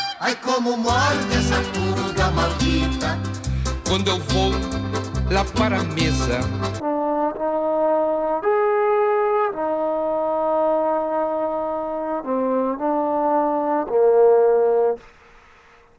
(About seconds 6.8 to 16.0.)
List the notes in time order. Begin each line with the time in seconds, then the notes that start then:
6.80 D4
7.36 D#4
8.42 G#4
9.52 D#4
12.23 C4
12.78 D4
13.88 A#3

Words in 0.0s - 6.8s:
Ai, como morde essa pulga maldita. Quando eu vou lá para a mesa